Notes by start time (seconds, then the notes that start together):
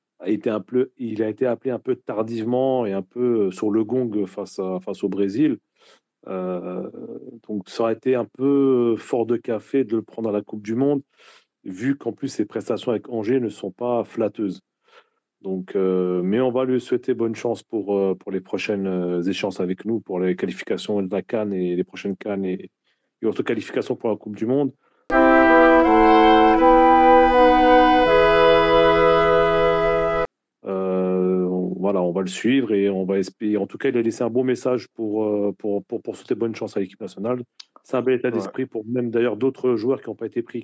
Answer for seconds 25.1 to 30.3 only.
25.10 C4 E4 G4 E5
25.46 B3
25.83 A3 C5 F#5
26.57 B3 B4 G5
27.32 D#4 F#5
28.05 E3 G#4 E5